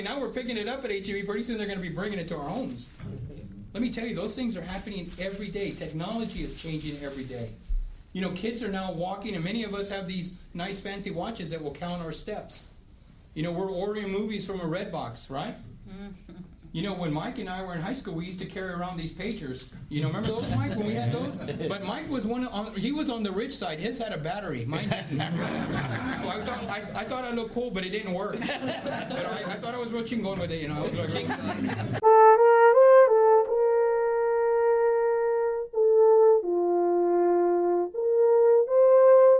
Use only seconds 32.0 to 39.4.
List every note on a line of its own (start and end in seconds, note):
32.02 32.36 A4
32.36 32.73 A#4
32.73 33.07 C5
33.07 33.44 A4
33.47 35.70 A#4
35.73 36.42 A4
36.42 37.91 F4
37.94 38.67 A#4
38.67 39.39 C5